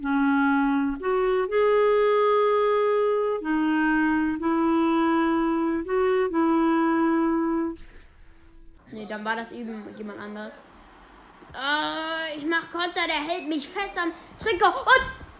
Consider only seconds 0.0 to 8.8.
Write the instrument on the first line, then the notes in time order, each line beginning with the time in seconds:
clarinet
0.00 C#4
0.99 F#4
1.48 G#4
3.41 D#4
4.39 E4
5.84 F#4
6.30 E4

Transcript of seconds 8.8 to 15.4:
Nee, dann war das eben jemand anderes. Äh, ich mach Konter, der hält mich fest am Trikot und.